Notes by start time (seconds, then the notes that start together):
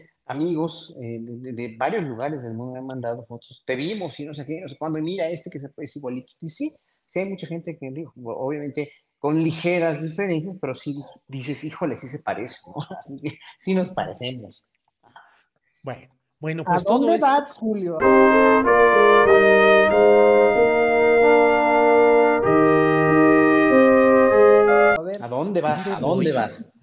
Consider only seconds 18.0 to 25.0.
18.00 C4 D#4 G4 C5
18.31 A4
18.63 A#3 F4 A#4 D5
18.92 G#3
19.24 G3 D#5
19.31 D#4
19.90 G#3 C5 F5
20.55 A#3 A#4
21.20 D4
22.42 D#3 G4 D#5
23.07 D#4
23.69 C4 C5
24.31 G#3 G#4
24.66 D5 F5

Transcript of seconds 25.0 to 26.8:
A ver. ¿A dónde vas? ¿A dónde vas?